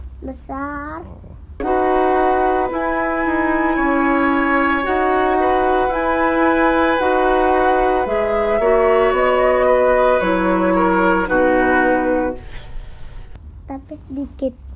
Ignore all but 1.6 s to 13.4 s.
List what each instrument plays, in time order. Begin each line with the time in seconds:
1.60 bassoon D#4, clarinet F#4, oboe B4, flute F#5
2.69 clarinet E4, bassoon E4, flute G#5
3.25 bassoon D#4
3.75 bassoon C#4, oboe C#5
4.82 bassoon D#4, clarinet F#4, flute F#5
5.40 oboe B4
5.88 bassoon E4, clarinet E4, flute G#5
6.99 bassoon D#4, clarinet F#4, flute F#5
8.06 bassoon G#3, clarinet G#4, flute E5
8.59 bassoon A#3, clarinet F#4, oboe C#5
9.12 bassoon B3, flute D#5
9.66 oboe B4
10.20 bassoon F#3, clarinet E4, flute C#5
10.75 oboe A#4
11.25 bassoon B2, clarinet D#4, oboe F#4, flute B4